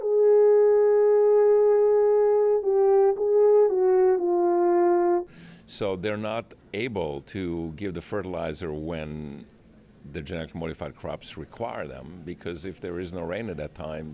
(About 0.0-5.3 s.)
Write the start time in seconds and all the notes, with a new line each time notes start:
0.00 G#4
2.62 G4
3.16 G#4
3.69 F#4
4.18 F4